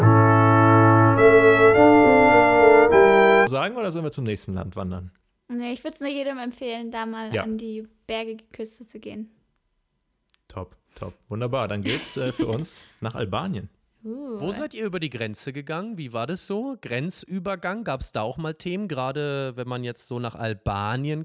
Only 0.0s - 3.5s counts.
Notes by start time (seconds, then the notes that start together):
0.00 A2 C#4 E4 A4
1.16 A3 A4 E5
1.74 D4 F5
2.04 C4
2.31 A#3 A#4
2.60 A3
2.89 G3 E4 G5